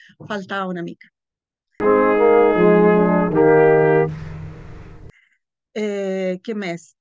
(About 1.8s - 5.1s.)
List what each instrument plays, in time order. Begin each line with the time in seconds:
1.80 tuba G#3, trombone C4, horn D#4, trumpet G#4
2.17 trombone A#3
2.55 tuba F3, trombone G#3
2.94 horn D4
3.28 tuba D#3, trombone A#3, horn D#4
3.34 trumpet G4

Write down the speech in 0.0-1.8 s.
falta una mica.